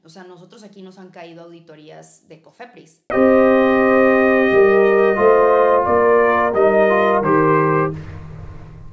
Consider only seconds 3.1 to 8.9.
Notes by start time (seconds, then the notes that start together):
3.10 C4 G4 C5 D#5
4.51 G3 A#4
5.15 A3 F4 C5
5.84 A#3 A#4 D5
6.54 G3 D#4 D#5
6.89 F4
7.22 D#3 G4 C5